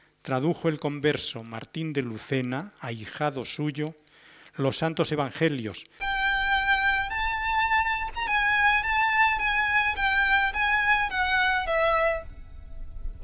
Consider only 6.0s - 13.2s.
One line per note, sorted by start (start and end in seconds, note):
6.00 7.09 G5
7.09 8.08 A5
8.14 8.27 A#5
8.27 8.83 G#5
8.83 9.38 A5
9.38 9.95 G#5
9.96 10.53 G5
10.53 11.10 G#5
11.10 11.66 F#5
11.66 12.23 E5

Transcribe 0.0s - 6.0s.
tradujo el converso Martín de Lucena, ahijado suyo, los santos evangelios